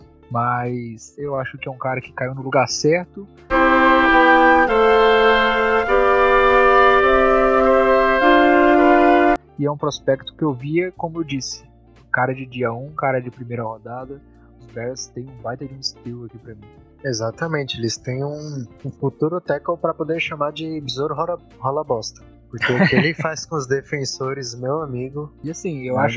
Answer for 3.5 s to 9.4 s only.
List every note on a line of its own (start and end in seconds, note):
3.50 4.07 C4
3.50 4.66 E4
3.50 4.67 G4
3.50 4.06 C5
4.11 4.67 B3
4.11 4.67 G5
4.66 5.85 A3
4.66 5.84 A4
4.66 5.85 C5
4.66 7.02 F5
5.87 7.01 B3
5.87 8.21 G4
5.87 7.64 D5
7.01 8.19 C4
7.01 8.19 E5
7.64 8.77 C5
8.19 9.36 D4
8.19 9.36 F4
8.19 9.36 F5
8.77 9.36 B4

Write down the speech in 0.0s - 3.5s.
mas eu acho que é um cara que caiu no lugar certo